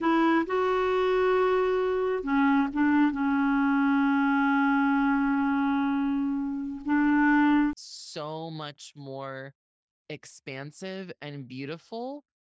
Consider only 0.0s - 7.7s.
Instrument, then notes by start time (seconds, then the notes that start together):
clarinet
0.00 E4
0.46 F#4
2.23 C#4
2.73 D4
3.11 C#4
6.85 D4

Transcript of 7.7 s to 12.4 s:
so much more expansive and beautiful